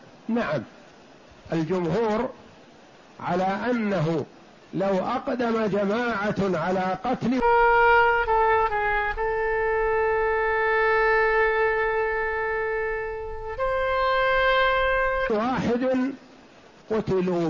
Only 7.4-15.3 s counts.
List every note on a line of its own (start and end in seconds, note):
7.40 8.26 A#4
8.26 8.69 A4
8.69 9.13 G#4
9.16 13.57 A4
13.57 15.30 C5